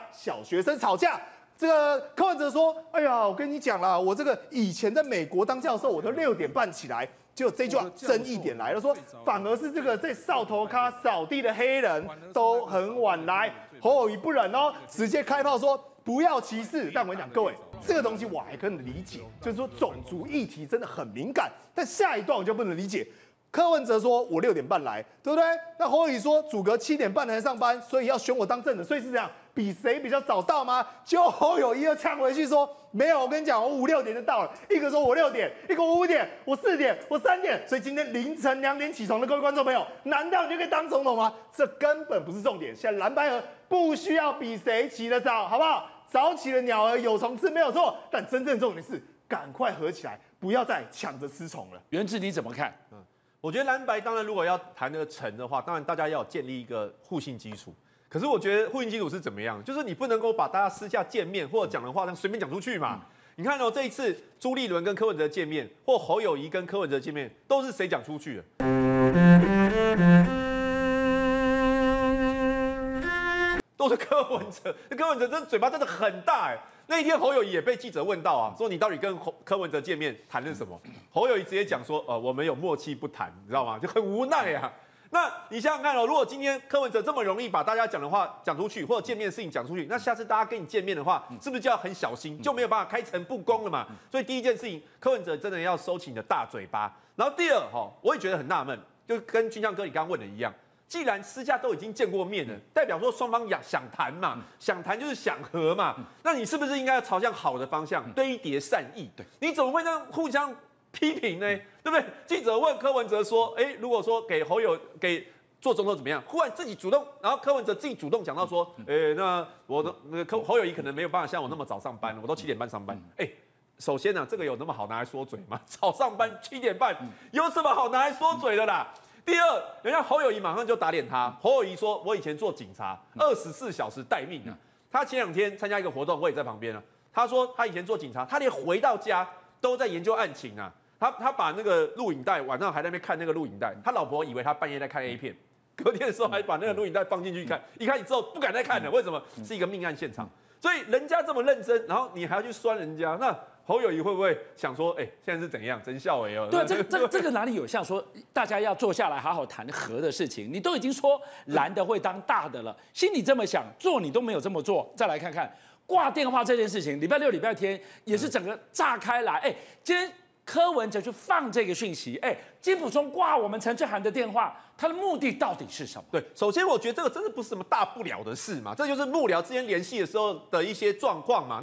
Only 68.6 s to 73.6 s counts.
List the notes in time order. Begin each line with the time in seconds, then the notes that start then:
68.60 C3
69.13 F3
69.45 G3
69.70 A3
69.97 F3
70.25 C4
73.02 F4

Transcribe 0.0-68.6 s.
小学生吵架，这个柯文哲说：“哎呀，我跟你讲啦，我这个以前在美国当教授，我都六点半起来。”就这句话争议点来了，说反而是这个在扫头咖扫地的黑人都很晚来。侯友宜不忍哦，直接开炮说。不要歧视，但我跟你讲，各位，这个东西我还可以理解，就是说种族议题真的很敏感。但下一段我就不能理解，柯文哲说我六点半来，对不对？那侯友说祖阁七点半来上班，所以要选我当正的，所以是这样，比谁比较早到吗？就侯友宜又呛回去说没有，我跟你讲，我五六点就到了。一个说我六点，一个我五点，我四点，我三点，所以今天凌晨两点起床的各位观众朋友，难道你就可以当总统吗？这根本不是重点。现在蓝白合。不需要比谁起得早，好不好？早起的鸟儿有虫吃，没有错。但真正重点是，赶快合起来，不要再抢着吃虫了。元智你怎么看？嗯，我觉得蓝白当然如果要谈那个成的话，当然大家要建立一个互信基础。可是我觉得互信基础是怎么样？就是你不能够把大家私下见面或者讲的话，这样随便讲出去嘛。嗯、你看哦，这一次朱立伦跟柯文哲见面，或侯友谊跟柯文哲见面，都是谁讲出去的？